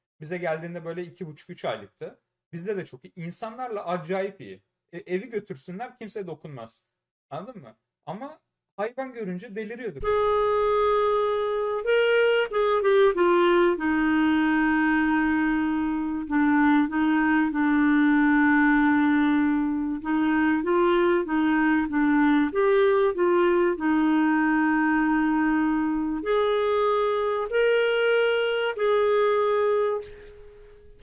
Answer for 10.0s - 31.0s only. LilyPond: \new Staff \with { instrumentName = "clarinet" } { \time 4/4 \tempo 4 = 96 gis'2. ais'4 | gis'8 g'8 f'4 dis'2~ | dis'2 d'4 dis'4 | d'1 |
dis'4 f'4 dis'4 d'4 | g'4 f'4 dis'2~ | dis'2 gis'2 | ais'2 gis'2 | }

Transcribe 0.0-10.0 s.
Bize geldiğinde böyle iki buçuk üç aylıktı. Bizde de çok iyi. İnsanlarla acayip iyi. E, evi götürsünler kimse dokunmaz. Anladın mı? Ama hayvan görünce deliriyordu.